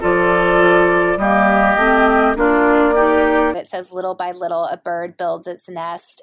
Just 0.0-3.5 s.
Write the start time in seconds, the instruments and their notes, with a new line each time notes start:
0.00 bassoon F3, clarinet F4, oboe A4, flute D5
1.17 bassoon G3, clarinet A#3, oboe G4, flute D#5
1.75 bassoon A3, clarinet C4
2.35 bassoon A#3, clarinet D4, oboe F4, flute D5
2.94 clarinet D#4, oboe G4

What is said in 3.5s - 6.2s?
It says, little by little, a bird builds its nest.